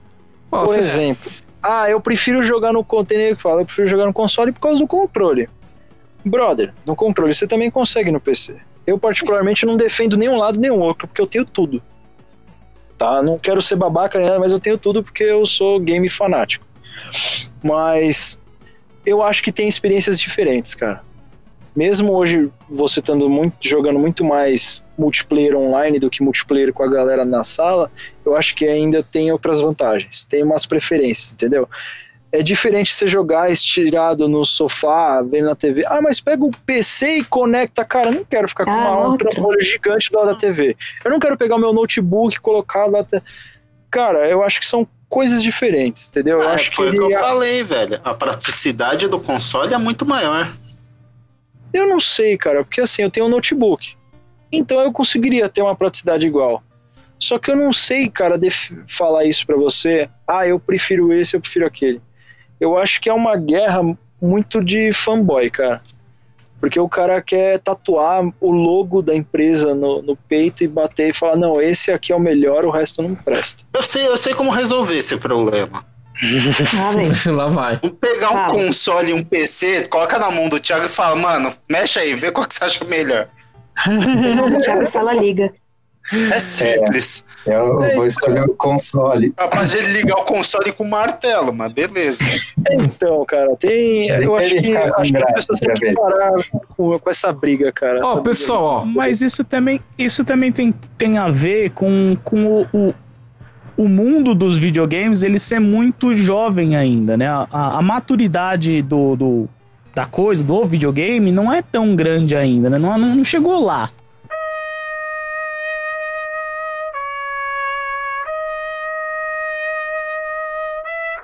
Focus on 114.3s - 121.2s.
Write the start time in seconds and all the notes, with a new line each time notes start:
114.30 D#5
116.93 C#5
118.25 D#5
120.84 E5